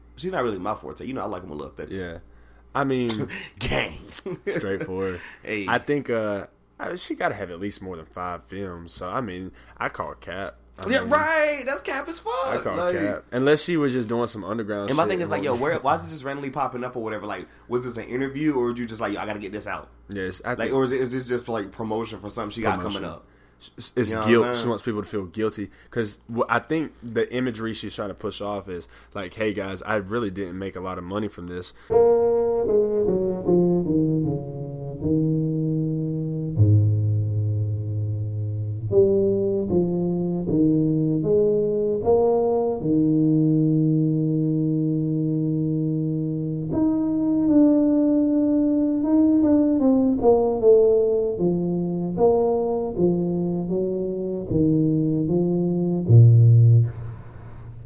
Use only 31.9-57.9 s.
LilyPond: \new Staff \with { instrumentName = "tuba" } { \time 4/4 \tempo 4 = 77 ais4 gis8 fis8 f8 dis8 cis4 | dis2 gis,2~ | gis,4 g4 f4 dis4 | gis4 ais4 dis2~ |
dis2. dis'4 | d'2 dis'8 d'8 c'8 ais8 | a4 f4 ais4 f4 | fis4 dis4 f4 ais,4 | }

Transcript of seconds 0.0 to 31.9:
She's not really my forte. You know, I like them a little thick. Yeah. I mean, Gang. straightforward. Hey. I think uh, she got to have at least more than five films. So I mean, I call it cap. I yeah, mean, right. That's cap as fuck. I call Like- cap. Unless she was just doing some underground. And my shit thing is like, yo, where? Why is it just randomly popping up or whatever? Like, was this an interview or did you just like, yo, I gotta get this out? Yes, I Like, think or is, it, is this just like promotion for something she got Promotion. coming up? It's, You know guilt. She wants people to feel guilty because I think the imagery she's trying to push off is like, hey guys, I really didn't make a lot of money from this,